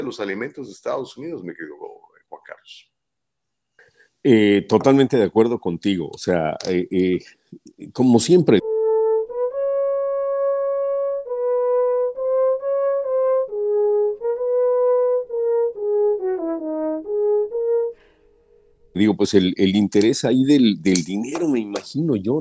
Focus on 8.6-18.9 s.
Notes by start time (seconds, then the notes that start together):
8.60 A4
9.29 B4
9.51 C#5
11.25 B4
12.15 C5
12.59 C#5
13.03 C5
13.48 G#4
14.20 A#4
14.36 B4
15.29 A#4
15.75 G#4
16.19 F#4
16.38 E4
16.58 D#4
17.04 G#4
17.51 A#4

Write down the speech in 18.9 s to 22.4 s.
digo, pues el, interés ahí del, dinero, me imagino yo,